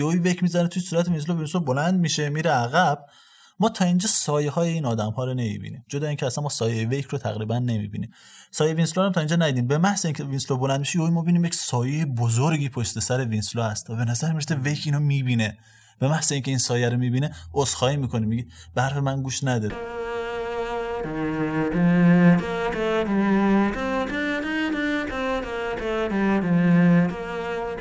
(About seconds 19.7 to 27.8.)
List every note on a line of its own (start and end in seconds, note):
19.70 21.04 A#3
21.04 21.71 D#3
21.73 22.39 F3
22.39 22.72 A#3
22.73 23.06 A3
23.06 23.73 G3
23.74 24.08 C4
24.10 24.43 D4
24.43 24.73 D#4
24.73 25.06 D4
25.10 25.43 C4
25.43 25.77 A#3
25.79 26.10 A3
26.10 26.42 G3
26.42 27.09 F3
27.09 27.77 A#3